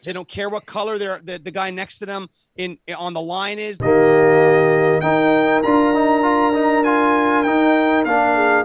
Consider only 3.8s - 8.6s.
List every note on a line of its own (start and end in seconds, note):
3.80 5.02 D#3
3.80 5.02 A#3
3.80 5.01 G4
3.80 5.00 D#5
5.00 5.63 D#4
5.00 8.34 A#4
5.00 5.61 G5
5.62 7.46 D4
5.62 5.93 F4
5.62 6.84 A#5
5.93 6.22 D#4
6.22 6.52 F4
6.53 6.83 D#4
6.84 7.45 F4
6.84 7.42 G#5
7.42 8.05 D#4
7.42 8.06 D#4
7.42 8.03 G5
8.04 8.64 A#3
8.04 8.64 D4
8.04 8.64 F5
8.34 8.64 G#4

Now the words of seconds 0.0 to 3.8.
They don't care what color they're, the the guy next to them in on the line is.